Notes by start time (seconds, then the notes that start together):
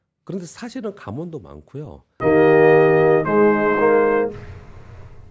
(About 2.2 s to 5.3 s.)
2.20 D#3 A#3 G4 D#5
3.24 G#3 D#4 C5
3.79 A#3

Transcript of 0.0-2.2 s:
그런데 사실은 감원도 많고요.